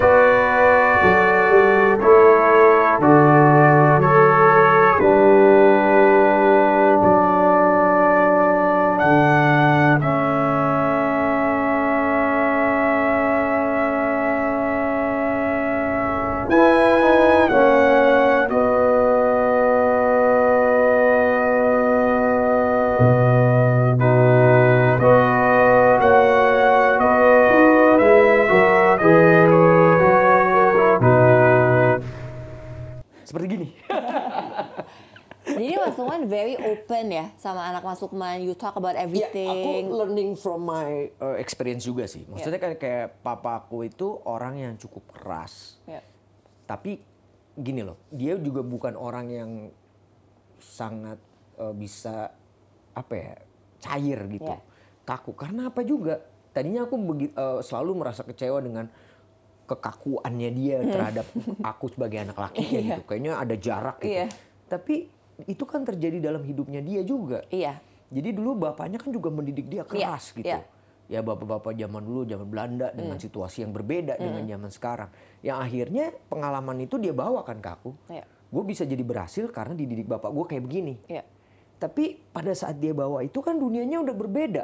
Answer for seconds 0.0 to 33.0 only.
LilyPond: <<
  \new Staff \with { instrumentName = "trumpet" } { \time 4/4 \tempo 4 = 60 d''2 cis''4 d''4 | cis''4 b'2 d''4~ | d''4 fis''4 e''2~ | e''1~ |
e''8 gis''4 fis''4 dis''4.~ | dis''1 | b'4 dis''4 fis''4 dis''4 | e''4 dis''8 cis''4. b'4 | }
  \new Staff \with { instrumentName = "horn" } { \time 4/4 b'4 a'2.~ | a'4 g'2 a'4~ | a'1~ | a'1~ |
a'8 b'4 cis''4 b'4.~ | b'1 | fis'4 b'4 cis''4 b'4~ | b'8 ais'8 b'4. ais'8 fis'4 | }
  \new Staff \with { instrumentName = "trombone" } { \time 4/4 fis'2 e'4 fis'4 | a'4 d'2.~ | d'2 cis'2~ | cis'1~ |
cis'8 e'8 dis'8 cis'4 fis'4.~ | fis'1 | dis'4 fis'2. | e'8 fis'8 gis'4 fis'8. e'16 dis'4 | }
  \new Staff \with { instrumentName = "tuba" } { \time 4/4 b4 fis8 g8 a4 d4 | fis4 g2 fis4~ | fis4 d4 a2~ | a1~ |
a8 e'4 ais4 b4.~ | b2. b,4~ | b,4 b4 ais4 b8 dis'8 | gis8 fis8 e4 fis4 b,4 | }
>>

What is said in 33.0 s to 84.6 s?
Seperti gini. Jadi Mas Lukman very open ya sama anak Mas Lukman. You talk about Ya, aku everything. learning from my uh, experience juga sih. Maksudnya kan kayak papa aku itu orang yang cukup keras. Ya. Tapi gini loh, dia juga bukan orang yang sangat uh, bisa apa ya cair gitu, Ya. kaku. Karena apa juga? Tadinya aku begi- uh, selalu merasa kecewa dengan kekakuannya dia terhadap aku sebagai anak Hmm. Iya. gitu. Kayaknya ada jarak gitu. Iya. Tapi itu kan terjadi dalam hidupnya dia juga. Iya. Jadi dulu bapaknya kan juga mendidik dia keras Iya, gitu. iya. Ya bapak-bapak zaman dulu, zaman Belanda dengan Hmm. situasi yang berbeda dengan zaman sekarang. Yang akhirnya pengalaman itu dia bawakan ke aku. Iya. Gue bisa jadi berhasil karena dididik bapak gue kayak begini. Iya. Tapi pada saat dia bawa itu kan dunianya udah berbeda.